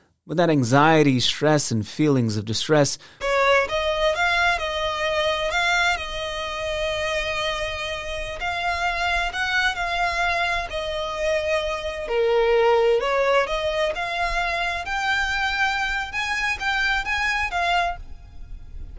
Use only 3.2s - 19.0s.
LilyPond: \new Staff \with { instrumentName = "violin" } { \time 4/4 \tempo 4 = 130 cis''4 dis''4 f''4 dis''4~ | dis''4 f''4 dis''2~ | dis''2.~ dis''16 f''8.~ | f''4~ f''16 fis''4 f''4.~ f''16~ |
f''16 dis''2. ais'8.~ | ais'4~ ais'16 cis''4 dis''4 f''8.~ | f''4~ f''16 g''2~ g''8. | gis''4 g''4 gis''4 f''4 | }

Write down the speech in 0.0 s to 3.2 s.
but that anxiety, stress, and feelings of distress